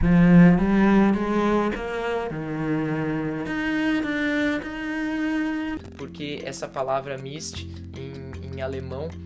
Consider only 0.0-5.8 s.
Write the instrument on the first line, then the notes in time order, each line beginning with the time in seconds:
cello
0.02 F3
0.58 G3
1.14 G#3
1.75 A#3
2.30 D#3
3.46 D#4
4.03 D4
4.62 D#4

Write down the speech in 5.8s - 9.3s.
porque essa palavra mist em, em alemão